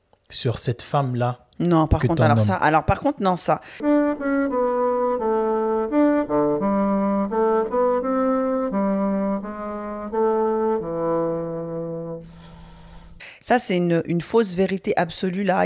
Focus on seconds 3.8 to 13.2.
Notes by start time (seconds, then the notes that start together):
3.80 D4
4.19 C#4
4.49 B3
5.18 A3
5.90 D4
6.28 D3
6.59 G3
7.29 A3
7.69 B3
8.01 C4
8.71 G3
9.41 G#3
10.10 A3
10.79 E3